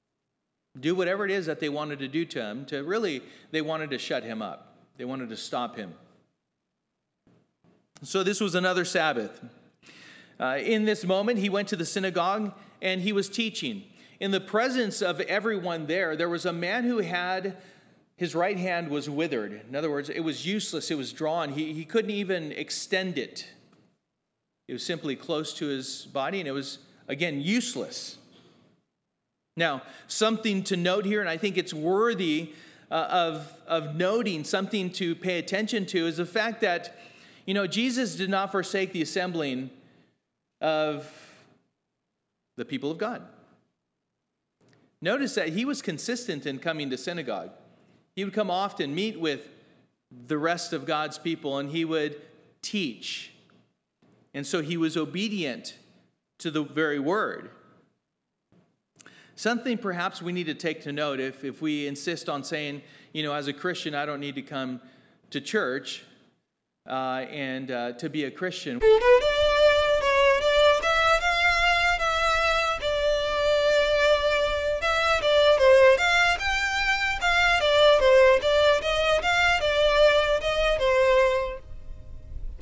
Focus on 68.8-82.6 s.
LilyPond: \new Staff \with { instrumentName = "violin" } { \time 4/4 \tempo 4 = 150 a'8 b'8 d''2 cis''4 | d''4 e''4 f''2 | e''2 d''2~ | d''2. e''4 |
d''4 c''4 f''4 g''4~ | g''4 f''4 d''4 c''4 | d''4 dis''4 f''4 d''4~ | d''4 dis''4 c''2 | }